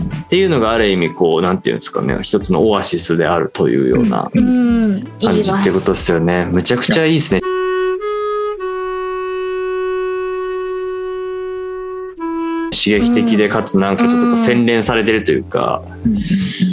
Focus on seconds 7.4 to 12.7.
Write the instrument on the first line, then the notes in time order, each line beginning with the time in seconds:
clarinet
7.40 F#4
7.98 G#4
8.56 F#4
12.17 E4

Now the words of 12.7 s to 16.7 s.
刺激的でかつなんかちょっとこう洗練されてるというか。うん。うん